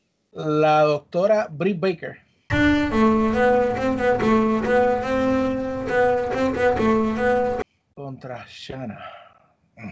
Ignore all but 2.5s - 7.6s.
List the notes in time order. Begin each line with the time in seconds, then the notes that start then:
2.51 D4
2.91 A3
3.33 B3
3.76 C4
3.98 B3
4.21 A3
4.64 B3
5.03 C4
5.89 B3
6.33 C4
6.55 B3
6.78 A3
7.17 B3